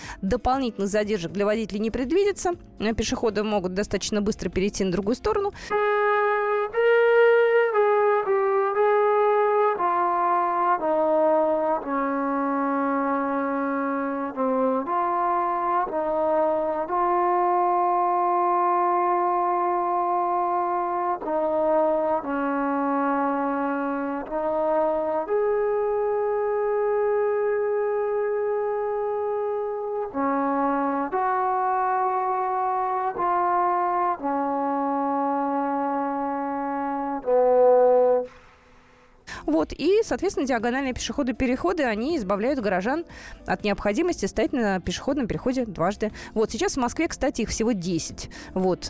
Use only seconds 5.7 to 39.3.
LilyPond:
\new Staff \with { instrumentName = "trombone" } { \time 4/4 \tempo 4 = 59 gis'4 ais'4 gis'8 g'8 gis'4 | f'4 dis'4 cis'2~ | cis'8 c'8 f'4 dis'4 f'4~ | f'2.~ f'16 dis'8.~ |
dis'16 cis'2 dis'4 gis'8.~ | gis'1 | cis'4 fis'2 f'4 | cis'2. b4 | }